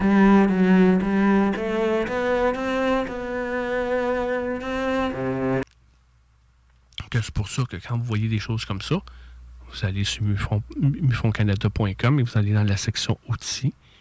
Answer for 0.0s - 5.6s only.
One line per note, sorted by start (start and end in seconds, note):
0.00 0.48 G3
0.48 1.00 F#3
1.02 1.53 G3
1.55 2.07 A3
2.07 2.54 B3
2.54 3.06 C4
3.07 4.61 B3
4.61 5.12 C4
5.13 5.63 C3